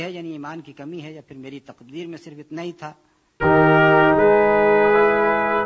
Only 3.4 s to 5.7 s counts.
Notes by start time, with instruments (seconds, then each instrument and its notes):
3.40 tuba D#3, trombone D#4, horn G4, trumpet A#4
4.15 tuba G#3, horn G#4, trumpet B4
4.93 trombone E4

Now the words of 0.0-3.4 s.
ہے یعنی ایمان کی کمی ہے یا پھر میری تقدیر میں صرف اتنا ہی تھا؟